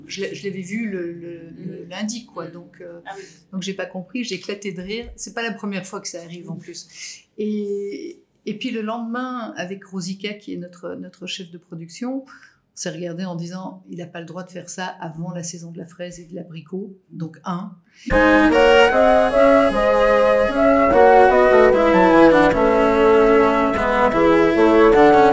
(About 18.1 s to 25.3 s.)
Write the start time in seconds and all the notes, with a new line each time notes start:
18.10 G#3 D#4 C5 G#5
18.49 A#3 A#4 C#5 F#5
18.89 C4 G#4 D#5
19.30 C#4 C#5 E5
19.70 G#3 C5 D#5
20.48 C#4 C#5
20.55 E5
20.92 A#3 F#4 F#5
21.28 B3 B4 D#5
21.51 A3
21.72 G#3 E4 E5
21.92 F#3 A5
22.10 E3 G#5
22.31 D4 F#5
22.52 A3 C#4 E5
22.93 A4
23.73 G#3 B3 B4
24.11 E3 E4 G#4
24.53 A3 A4 C#5
24.92 D3 D4 F#5
25.13 C#4